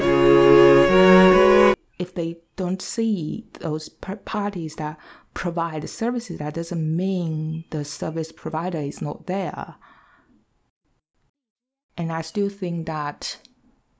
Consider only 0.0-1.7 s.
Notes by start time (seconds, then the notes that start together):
0.00 C#3 F4 G#4 C#5
0.87 F#3 F#4 A#4
1.32 G#3 B4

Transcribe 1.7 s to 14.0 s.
if they don't see those parties that provide the services, that doesn't mean the service provider is not there. And I still think that